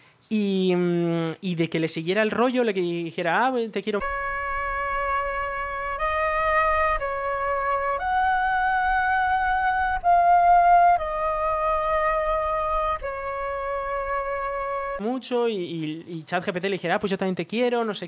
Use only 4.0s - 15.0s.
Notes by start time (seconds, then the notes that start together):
4.00 C#5
5.98 D#5
6.99 C#5
7.98 F#5
10.02 F5
10.97 D#5
13.01 C#5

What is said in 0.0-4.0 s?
Y, mm, y de que le siguiera el rollo, le que dijera, ah, te quiero